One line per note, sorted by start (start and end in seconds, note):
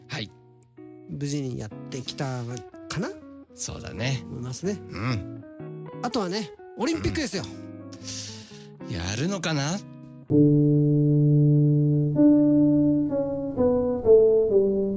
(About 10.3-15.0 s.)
10.30 12.15 D3
12.15 13.09 D4
13.09 13.56 C#4
13.56 14.03 B3
14.04 14.50 A3
14.50 14.97 G3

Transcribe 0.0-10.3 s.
はい。無事にやってきたかな？そうだね。思いますね。うん。あとはねオリンピックですよ、やるのかな？